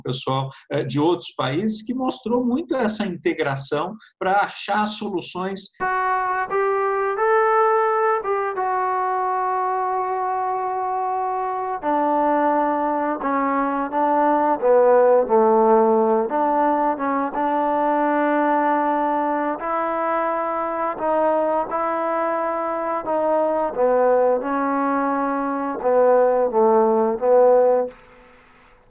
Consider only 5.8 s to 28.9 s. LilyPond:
\new Staff \with { instrumentName = "trombone" } { \time 4/4 \tempo 4 = 87 fis'4 g'4 a'4. g'8 | fis'1~ | fis'8. d'2 cis'4 d'16~ | d'8. b4 a4. d'8.~ |
d'16 cis'8 d'2.~ d'16 | e'2 dis'4 e'4~ | e'4 dis'4 b4 cis'4~ | cis'4 b4 a4 b4 | }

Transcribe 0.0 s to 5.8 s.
o pessoal é, de outros países, que mostrou muito essa integração para achar soluções